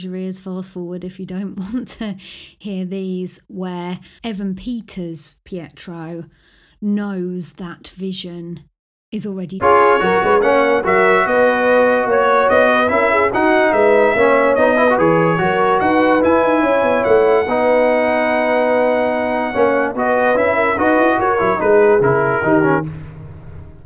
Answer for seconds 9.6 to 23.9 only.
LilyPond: <<
  \new Staff \with { instrumentName = "trumpet" } { \time 4/4 \tempo 4 = 145 cis''2 fis''4 e''4 | dis''2 cis''4 dis''4 | e''4 fis''4 e''2 | dis''4 cis''2 fis''4 |
gis''2 fis''2~ | fis''1~ | fis''4 dis''4 e''4 dis''4 | cis''4 b'4 ais'2 | }
  \new Staff \with { instrumentName = "horn" } { \time 4/4 gis'4 ais'8 b'8 cis''4 ais'4 | b'2 cis''4. b'8 | ais'8 gis'8 fis'4 b'4 cis''4~ | cis''8 b'4. ais'4 b'4~ |
b'4 cis''2 b'4~ | b'1 | cis''4 b'4. ais'8 b'4 | ais'4 gis'2 g'4 | }
  \new Staff \with { instrumentName = "trombone" } { \time 4/4 f'4 fis'4 cis'4 fis'4~ | fis'1 | e'4 dis'2 cis'4 | dis'8 e'16 fis'16 gis'4 fis'2 |
e'2. dis'4~ | dis'1 | cis'4 fis'4 e'4 fis'4~ | fis'8 e'8 dis'4 e'4 dis'8 cis'8 | }
  \new Staff \with { instrumentName = "tuba" } { \time 4/4 cis'4 fis8 gis8 ais4 fis4 | b2 ais4 b4 | cis'4 dis'4 gis4 ais4 | b4 e4 fis4 dis'4 |
e'8 dis'8 cis'8 b8 a4 b4~ | b1 | ais4 b4 cis'4 dis'8 e'8 | fis'8 fis8 gis4 cis4 dis4 | }
>>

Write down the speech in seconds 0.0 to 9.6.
your ears, fast forward if you don't want to hear these, where Evan Peters, Pietro, knows that Vision is already